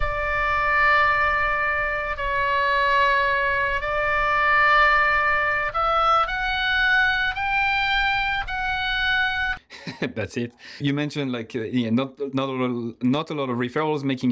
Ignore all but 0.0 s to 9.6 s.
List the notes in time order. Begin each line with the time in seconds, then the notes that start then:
0.00 D5
2.17 C#5
3.81 D5
5.73 E5
6.27 F#5
7.34 G5
8.47 F#5